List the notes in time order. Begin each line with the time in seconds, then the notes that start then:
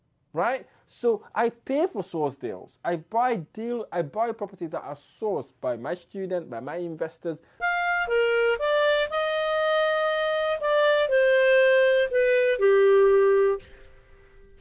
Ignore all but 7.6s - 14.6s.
7.60 F5
8.07 A#4
8.58 D5
9.09 D#5
10.60 D5
11.08 C5
12.10 B4
12.59 G4